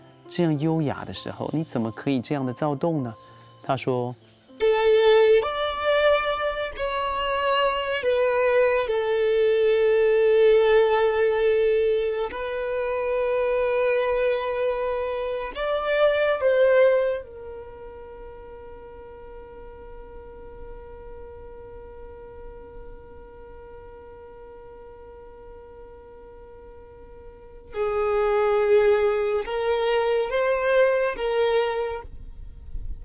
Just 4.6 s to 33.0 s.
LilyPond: \new Staff \with { instrumentName = "violin" } { \time 4/4 \tempo 4 = 70 a'4 d''4. cis''4. | b'4 a'2.~ | a'4 b'2.~ | b'8. d''4 c''4 ais'4~ ais'16~ |
ais'1~ | ais'1~ | ais'2. gis'4~ | gis'4 ais'4 c''4 ais'4 | }